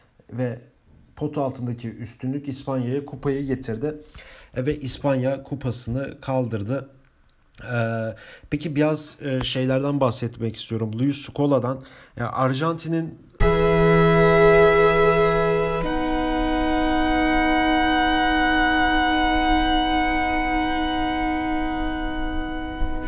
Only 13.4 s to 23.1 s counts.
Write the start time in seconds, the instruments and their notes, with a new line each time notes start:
13.40 cello E3, viola G#4, violin B4 E5
15.82 cello B3, viola D#4, violin F#5